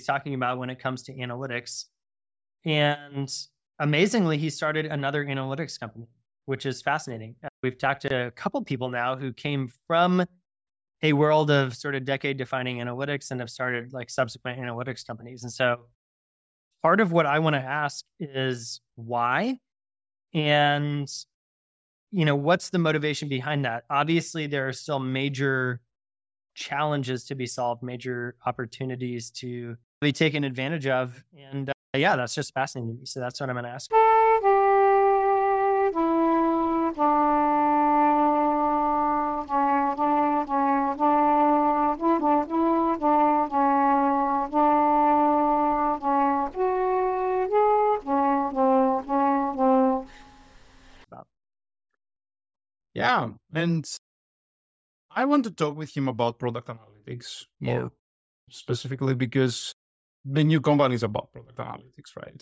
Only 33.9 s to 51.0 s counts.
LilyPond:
\new Staff \with { instrumentName = "saxophone" } { \time 4/4 \tempo 4 = 119 a'4 g'2. | e'2 d'2~ | d'2. cis'4 | d'4 cis'4 d'2 |
e'8 d'8 e'4 d'4 cis'4~ | cis'4 d'2. | cis'4 fis'2 gis'4 | cis'4 c'4 cis'4 c'4 | }